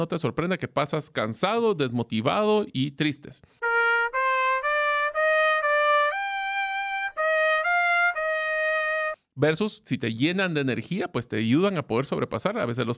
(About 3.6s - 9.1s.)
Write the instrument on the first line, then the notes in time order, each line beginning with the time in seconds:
trumpet
3.62 A#4
4.13 C5
4.62 D5
5.14 D#5
5.62 D5
6.11 G5
7.16 D#5
7.63 F5
8.14 D#5